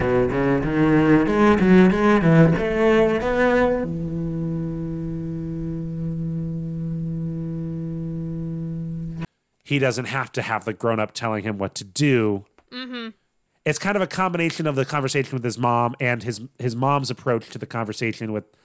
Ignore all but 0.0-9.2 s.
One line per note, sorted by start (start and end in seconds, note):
0.00 0.30 B2
0.30 0.62 C#3
0.63 1.26 D#3
1.26 1.58 G#3
1.59 1.90 F#3
1.90 2.21 G#3
2.21 2.53 E3
2.58 3.20 A3
3.20 3.83 B3
3.83 9.25 E3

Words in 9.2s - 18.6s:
he doesn't have to have the grown up telling him what to do. It's kind of a combination of the conversation with his mom and his his mom's approach to the conversation with